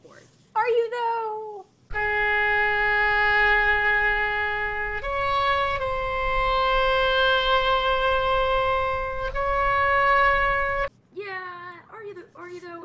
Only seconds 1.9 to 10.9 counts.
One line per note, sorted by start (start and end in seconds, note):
1.94 5.02 G#4
5.02 5.79 C#5
5.79 9.30 C5
9.33 10.88 C#5